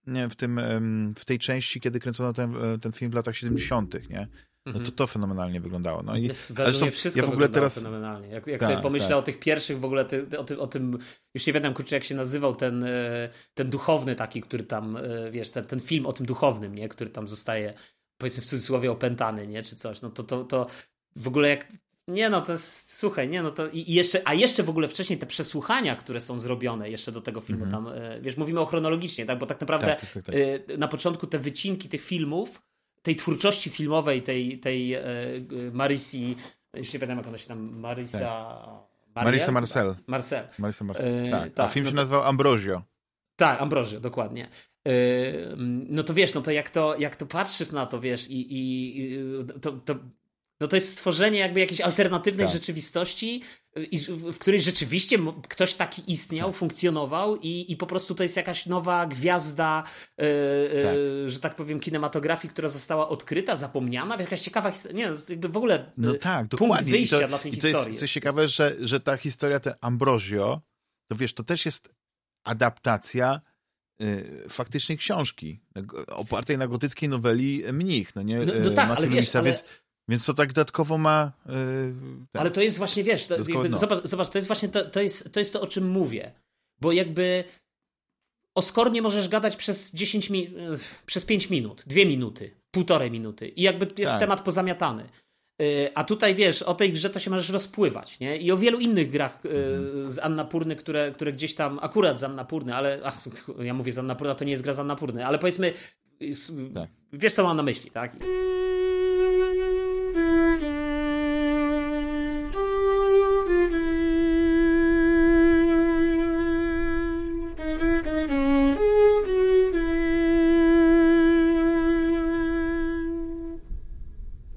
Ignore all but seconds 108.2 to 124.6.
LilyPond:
\new Staff \with { instrumentName = "viola" } { \time 4/4 \tempo 4 = 125 fis'1 | e'4 d'2.~ | d'4 g'2 f'8 e'8~ | e'1~ |
e'2.~ e'8 dis'8 | e'8 dis'8 cis'4 gis'4 fis'4 | e'1~ | e'1 | }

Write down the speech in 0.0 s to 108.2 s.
w, tym, w tej części, kiedy kręcono ten, e, ten film w latach 70., nie? No to mhm. to fenomenalnie wyglądało. No i zresztą wszystko ja w ogóle teraz fenomenalnie. Jak, jak tak, sobie pomyślę tak. o tych pierwszych w ogóle ty, o, tym, o tym, już nie pamiętam kurczę jak się nazywał ten, e, ten duchowny taki, który tam, wiesz, ten, ten film o tym duchownym, nie, który tam zostaje powiedzmy w cudzysłowie opętany, nie, czy coś, no to, to, to w ogóle jak nie no, to jest, słuchaj, nie no to i jeszcze, a jeszcze w ogóle wcześniej te przesłuchania, które są zrobione jeszcze do tego filmu, -hmm. tam, e, wiesz, mówimy o chronologicznie, tak, bo tak naprawdę tak, tak, tak, tak. E, na początku te wycinki tych filmów, tej twórczości filmowej, tej, tej e, Marisi, już nie pamiętam jak ona się tam, Marisa... Tak. Marisa Marcel. Marcel. Marisa Marcel. tak. A film no się nazywał Ambrosio. Tak, Ambrosio, dokładnie. No to wiesz, no to jak to, jak to patrzysz na to, wiesz, i, i to, to no to jest stworzenie jakby jakiejś alternatywnej tak. rzeczywistości, w której rzeczywiście ktoś taki istniał, tak. funkcjonował i, i po prostu to jest jakaś nowa gwiazda, yy, tak. Yy, że tak powiem, kinematografii, która została odkryta, zapomniana, jakaś ciekawa historia, nie, jakby w ogóle no tak, punkt dokładnie. wyjścia to, dla tej i historii. To jest coś ciekawe, że, że ta historia, ten Ambrosio, to wiesz, to też jest adaptacja y, faktycznej książki, opartej na gotyckiej noweli Mnich, no nie? No, no tak, ale wiesz, ale... Więc, więc to tak dodatkowo ma... Yy, ale to jest właśnie, wiesz, to, jakby, no. zobacz, zobacz, to jest właśnie to, to, jest, to jest to, o czym mówię. Bo jakby o Skornie możesz gadać przez 10 mi przez 5 minut, 2 minuty, półtorej minuty i jakby jest tak. temat pozamiatany. Y, a tutaj wiesz, o tej grze to się możesz rozpływać, nie? I o wielu innych grach y, mhm. z Annapurny, które, które gdzieś tam, akurat z Annapurny, ale ach, ja mówię z Annapurna, to nie jest gra z Annapurny, ale powiedzmy, tak. wiesz co mam na myśli, tak?